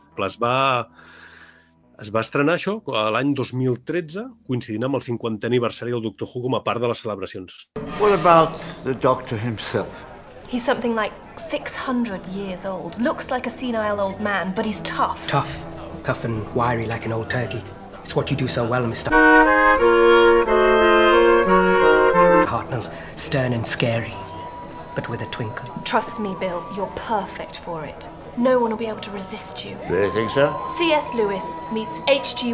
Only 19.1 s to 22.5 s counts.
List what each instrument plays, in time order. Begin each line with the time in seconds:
19.10 bassoon D#4, clarinet D#4, oboe F#4, flute A#4
19.44 oboe G#4, flute C5
19.78 bassoon A#3, clarinet F4, oboe A#4, flute C#5
20.44 bassoon A3, clarinet F#4, oboe C5, flute D#5
20.78 clarinet F4
21.10 bassoon A#3, flute C#5
21.44 bassoon F#3, clarinet F#4, oboe A#4
21.79 bassoon D#3, flute C5
22.12 bassoon F3, clarinet F4, oboe A4
22.29 clarinet D#4